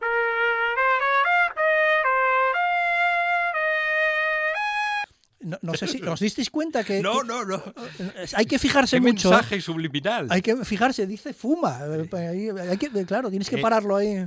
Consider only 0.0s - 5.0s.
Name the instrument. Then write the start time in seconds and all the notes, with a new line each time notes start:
trumpet
0.01 A#4
0.76 C5
0.99 C#5
1.24 F5
1.56 D#5
2.04 C5
2.53 F5
3.53 D#5
4.54 G#5